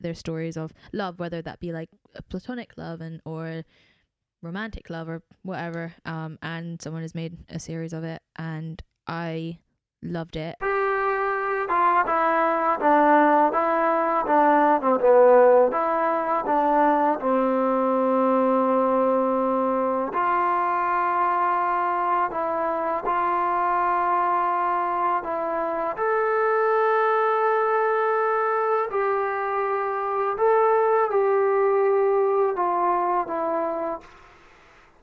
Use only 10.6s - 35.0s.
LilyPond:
\new Staff \with { instrumentName = "trombone" } { \time 4/4 \tempo 4 = 82 g'4. f'8 e'4 d'4 | e'4 d'8. c'16 b4 e'4 | d'4 c'2.~ | c'4 f'2. |
e'4 f'2. | e'4 a'2.~ | a'4 g'2 a'4 | g'2 f'4 e'4 | }